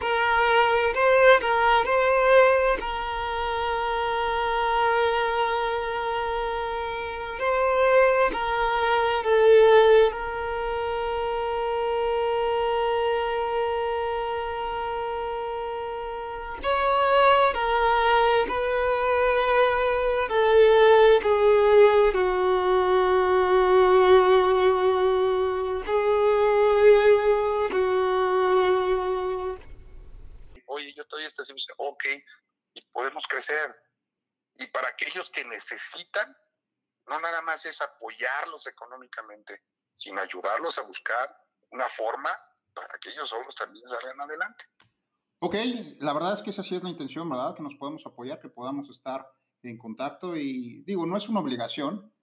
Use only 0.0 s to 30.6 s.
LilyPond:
\new Staff \with { instrumentName = "violin" } { \time 4/4 \tempo 4 = 65 ais'4 c''8 ais'8 c''4 ais'4~ | ais'1 | c''4 ais'4 a'4 ais'4~ | ais'1~ |
ais'2 cis''4 ais'4 | b'2 a'4 gis'4 | fis'1 | gis'2 fis'2 | }